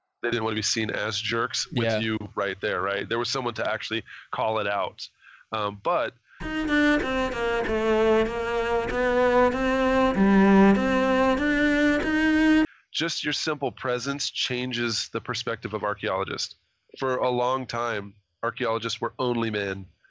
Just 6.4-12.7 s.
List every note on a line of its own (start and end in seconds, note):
6.42 6.68 D#4
6.68 6.99 D4
7.02 7.32 C4
7.32 7.63 A#3
7.67 8.26 A3
8.26 8.89 A#3
8.90 9.52 B3
9.52 10.14 C4
10.15 10.75 G3
10.75 11.38 C4
11.38 12.00 D4
12.03 12.65 D#4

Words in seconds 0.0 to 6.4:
They didn't want to be seen as jerks with yeah. you right there right? There was someone to actually call it out. Um, but